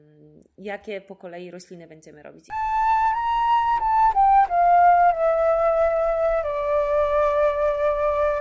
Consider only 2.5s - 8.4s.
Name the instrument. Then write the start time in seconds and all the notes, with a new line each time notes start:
flute
2.50 A5
3.13 A#5
3.79 A5
4.13 G5
4.48 F5
5.12 E5
6.43 D5